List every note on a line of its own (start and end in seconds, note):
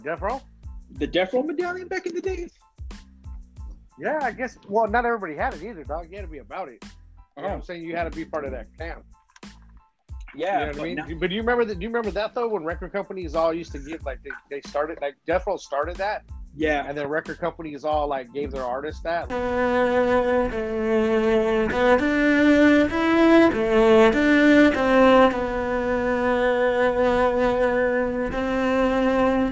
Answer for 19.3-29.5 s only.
19.30 20.50 B3
20.51 21.71 A3
21.71 21.99 B3
21.99 22.89 D4
22.89 23.49 E4
23.53 24.13 A3
24.13 24.73 D4
24.74 25.31 C4
25.31 28.31 B3
28.32 29.52 C4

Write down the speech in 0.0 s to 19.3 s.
Death Row? The Death Row medallion back in the days. Yeah, I guess. Well, not everybody had it either, dog. You had to be about it. You know what I'm Oh, saying? You had to be part of that camp. yeah, you know what but I mean? but do you remember that? Do you remember that though? When record companies all used to give like they, they started like Death Row started that, yeah, and then record companies all like gave their artists that.